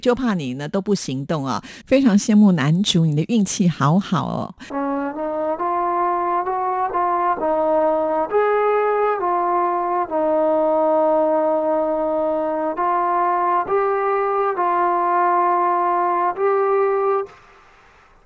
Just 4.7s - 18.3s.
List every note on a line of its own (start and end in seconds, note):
4.70 5.14 C#4
5.14 5.58 D#4
5.58 6.45 F4
6.45 6.89 F#4
6.92 7.37 F4
7.39 8.29 D#4
8.30 9.19 G#4
9.19 10.09 F4
10.09 12.76 D#4
12.76 13.66 F4
13.68 14.55 G4
14.55 16.35 F4
16.36 17.25 G4